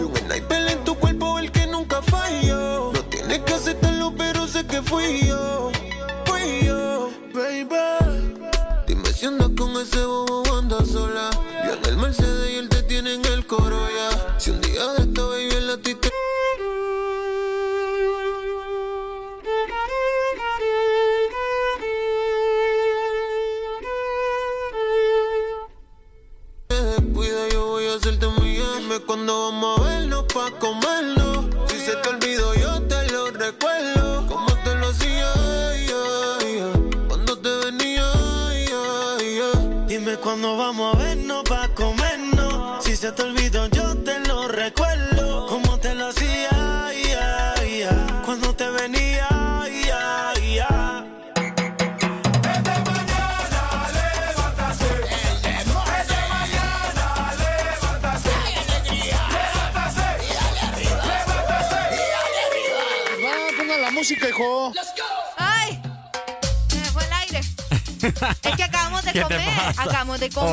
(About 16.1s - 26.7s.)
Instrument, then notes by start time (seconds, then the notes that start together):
violin
16.10 C5
16.57 G4
19.44 A4
19.70 A#4
19.88 C5
20.38 A#4
20.59 A4
21.31 B4
21.80 A4
23.83 B4
24.72 A4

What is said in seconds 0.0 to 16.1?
Fui buena y en tu cuerpo, el que nunca falló. No tienes que sé que fui yo. Fui yo, baby. Dime si andas con ese bobo anda sola. Yo en el Mercedes y él te tiene en el coro ya. Si un día de esta baby el a ti te